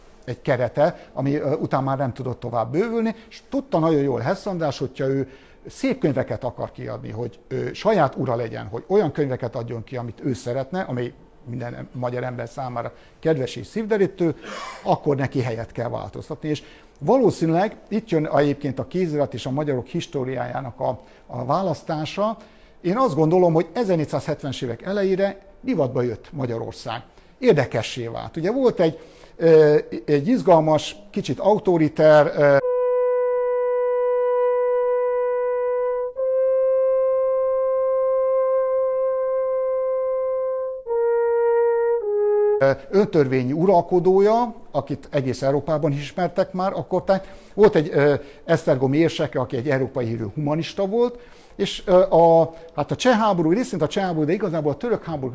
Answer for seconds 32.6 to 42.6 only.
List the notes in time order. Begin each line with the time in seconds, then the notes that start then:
32.60 B4
36.16 C5
40.86 A#4
42.01 G#4